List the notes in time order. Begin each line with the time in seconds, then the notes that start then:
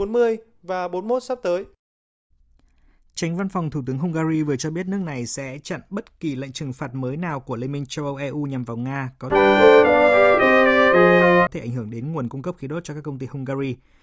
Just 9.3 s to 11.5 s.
9.30 G3 D4 B4 G5
9.58 A3 C5
9.83 B3 D5 F5
10.13 G4
10.39 C4 C5 D#5
10.66 D5
10.91 F3 G#4 D#5
11.21 F4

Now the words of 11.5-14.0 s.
thể ảnh hưởng đến nguồn cung cấp khí đốt cho các công ty Hungary.